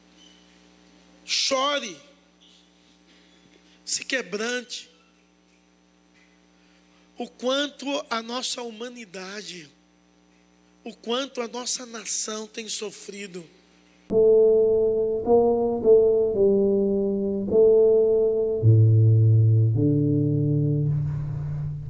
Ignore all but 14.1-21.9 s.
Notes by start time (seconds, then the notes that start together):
14.10 A3
15.25 A#3
15.82 A3
16.34 G3
17.51 A3
18.62 A2
19.74 D3